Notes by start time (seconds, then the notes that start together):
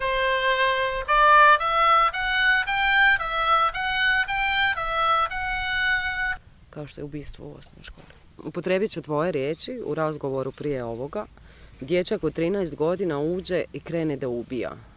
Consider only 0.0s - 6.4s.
0.00 C5
1.07 D5
1.59 E5
2.12 F#5
2.66 G5
3.19 E5
3.73 F#5
4.27 G5
4.76 E5
5.30 F#5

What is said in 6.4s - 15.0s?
kao što je ubistvo u osnovnoj školi. Upotrebit ću tvoje riječi u razgovoru prije ovoga. Dječak od 13 godina uđe i krene da ubija.